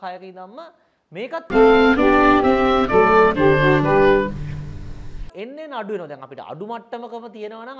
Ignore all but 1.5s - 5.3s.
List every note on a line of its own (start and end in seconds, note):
1.50 1.96 A3
1.50 1.96 C4
1.50 1.96 A4
1.50 1.97 F5
1.96 2.42 B3
1.96 2.42 D4
1.96 2.87 G4
1.96 2.42 D5
2.42 2.88 C4
2.42 2.89 C4
2.42 2.87 E5
2.87 3.36 F#3
2.87 3.35 A3
2.87 3.33 A4
2.87 3.34 D5
3.35 3.81 D3
3.35 4.28 D4
3.35 3.58 G4
3.35 3.81 C5
3.58 3.80 F#4
3.80 4.27 G3
3.80 4.26 G4
3.80 4.30 B4